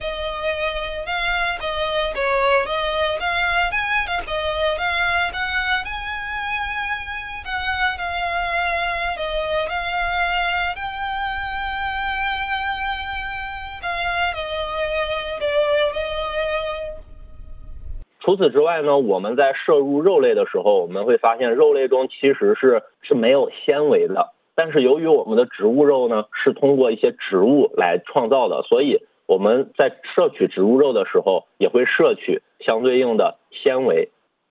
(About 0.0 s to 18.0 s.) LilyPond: \new Staff \with { instrumentName = "violin" } { \time 4/4 \tempo 4 = 113 dis''2 f''4 dis''4 | cis''4 dis''4 f''4 gis''8. f''16 | dis''4 f''4 fis''4 gis''4~ | gis''2 fis''4 f''4~ |
f''4~ f''16 dis''4 f''4.~ f''16~ | f''16 g''2.~ g''8.~ | g''2 f''4 dis''4~ | dis''4 d''4 dis''2 | }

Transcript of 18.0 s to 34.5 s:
除此之外呢，我们在摄入肉类的时候，我们会发现肉类中其实是是没有纤维的。但是由于我们的植物肉呢是通过一些植物来创造的，所以我们在摄取植物肉的时候也会摄取相对应的纤维。